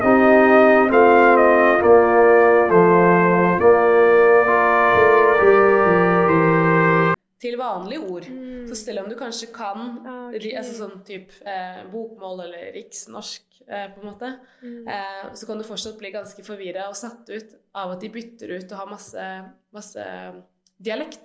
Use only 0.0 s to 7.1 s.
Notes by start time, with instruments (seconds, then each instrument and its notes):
0.00 tuba C4, trombone D#4, horn G4, trumpet D#5
0.88 tuba A3, trombone C4, horn F4, trumpet F5
1.36 trumpet D#5
1.78 trombone A#3, tuba A#3, trumpet D5
2.67 trombone F3, tuba A3, trumpet C5
3.58 trombone A#3, tuba A#3, trumpet D5
4.46 trombone F4, horn A#4
4.94 tuba A3
5.38 tuba G3, trombone G4
5.85 tuba F3
6.26 tuba E3, trumpet C5